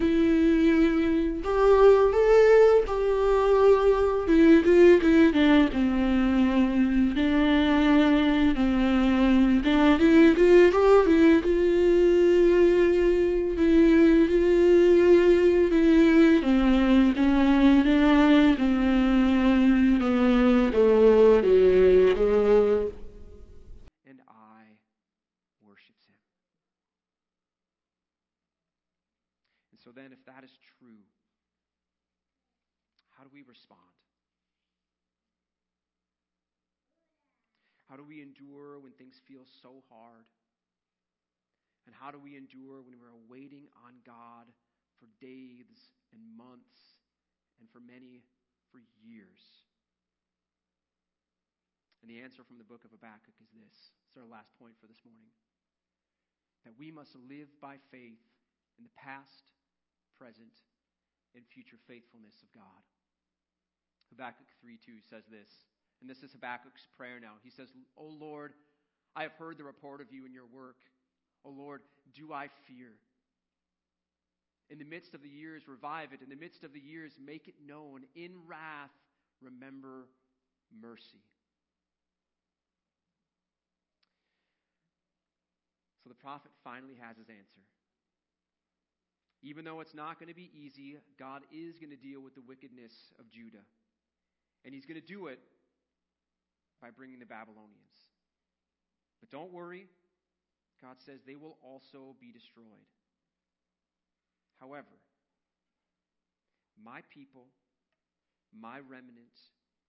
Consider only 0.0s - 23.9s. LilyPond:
\new Staff \with { instrumentName = "viola" } { \time 4/4 \tempo 4 = 84 e'2 g'4 a'4 | g'2 e'8 f'8 e'8 d'8 | c'2 d'2 | c'4. d'8 e'8 f'8 g'8 e'8 |
f'2. e'4 | f'2 e'4 c'4 | cis'4 d'4 c'2 | b4 a4 fis4 gis4 | }